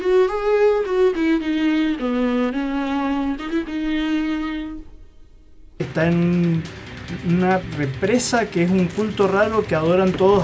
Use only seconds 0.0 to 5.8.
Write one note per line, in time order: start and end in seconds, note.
0.00 0.28 F#4
0.28 0.84 G#4
0.85 1.13 F#4
1.15 1.40 E4
1.40 1.97 D#4
1.99 2.52 B3
2.52 3.36 C#4
3.39 3.50 D#4
3.50 3.64 E4
3.67 4.79 D#4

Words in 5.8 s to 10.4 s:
está en una represa que es un culto raro que adoran todos